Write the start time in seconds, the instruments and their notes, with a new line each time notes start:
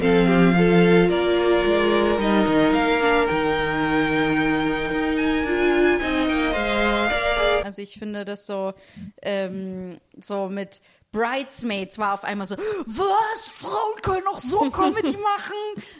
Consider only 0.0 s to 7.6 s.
0.00 cello F3, viola C4, violin A4 F5
0.26 violin G4
0.55 viola F4, violin A4
1.09 cello A#3, violin A#4 D5
1.64 cello G#3
2.18 cello G3, viola D#4, violin D#5
2.46 cello D#3
2.73 cello A#3, violin F5
3.01 viola D4
3.26 cello D#3, viola D#4, violin G5
4.90 cello D#4
5.16 violin G#5
5.43 cello D4, viola F4
6.01 cello C4, viola D#4, violin D#5
6.28 cello A#3, violin G5
6.52 cello G#3, viola C5, violin F5
7.09 cello A#3, viola A#4, violin D5
7.37 viola G#4